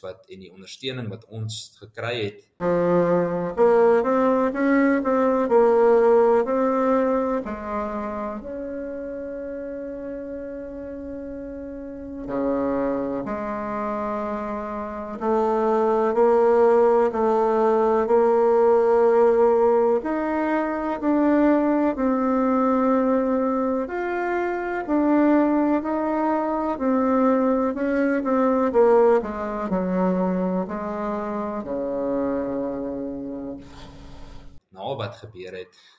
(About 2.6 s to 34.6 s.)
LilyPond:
\new Staff \with { instrumentName = "bassoon" } { \time 4/4 \tempo 4 = 62 f4 ais8 c'8 cis'8 c'8 ais4 | c'4 gis4 cis'2~ | cis'2 cis4 gis4~ | gis4 a4 ais4 a4 |
ais2 dis'4 d'4 | c'2 f'4 d'4 | dis'4 c'4 cis'8 c'8 ais8 gis8 | fis4 gis4 cis2 | }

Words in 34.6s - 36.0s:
na wat gebeur het